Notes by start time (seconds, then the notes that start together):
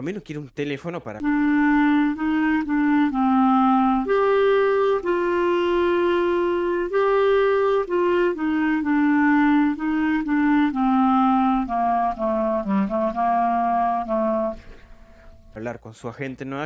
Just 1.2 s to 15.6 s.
1.20 D4
2.15 D#4
2.65 D4
3.10 C4
4.05 G4
5.02 F4
6.90 G4
7.87 F4
8.34 D#4
8.82 D4
9.75 D#4
10.23 D4
10.72 C4
11.66 A#3
12.16 A3
12.64 G3
12.88 A3
13.14 A#3
14.05 A3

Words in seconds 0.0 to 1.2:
menos quiere un teléfono para